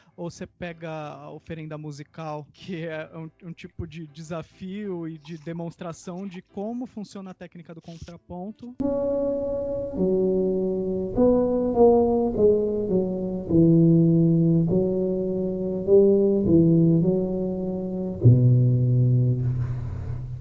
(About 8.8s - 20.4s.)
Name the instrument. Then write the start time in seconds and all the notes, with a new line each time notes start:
tuba
8.80 C#4
9.97 F#3
11.16 B3
11.74 A#3
12.36 G#3
12.89 F#3
13.49 E3
14.69 F#3
15.86 G3
16.46 E3
17.01 F#3
18.23 B2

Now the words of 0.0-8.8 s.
Ou você pega a oferenda musical, que é um, um, tipo de desafio e de demonstração de como funciona a técnica do contraponto.